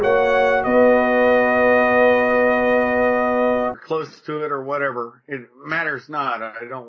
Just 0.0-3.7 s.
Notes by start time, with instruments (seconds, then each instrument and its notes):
0.00 tuba A#3, trombone F#4, horn C#5, trumpet F#5
0.63 tuba B3, horn B4, trumpet D#5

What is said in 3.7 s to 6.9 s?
close to it or whatever. It matters not. I don't